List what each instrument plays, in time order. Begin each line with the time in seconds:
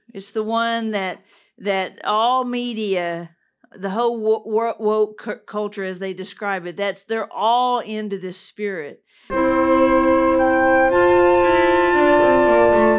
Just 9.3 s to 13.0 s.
9.30 double bass C4, clarinet E4, flute C5, horn C5
10.38 flute G5
10.88 double bass F4, clarinet F4, flute A5
11.42 double bass E4
11.94 double bass D4, horn D5
12.22 double bass C4
12.46 double bass A#3
12.73 double bass A3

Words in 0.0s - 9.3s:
It's the one that that all media, the whole woke, woke culture as they describe it, that's they're all into this spirit.